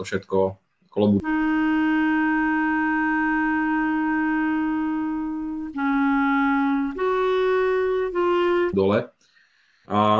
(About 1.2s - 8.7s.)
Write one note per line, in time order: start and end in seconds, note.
1.20 5.70 D#4
5.73 6.94 C#4
6.95 8.11 F#4
8.11 8.71 F4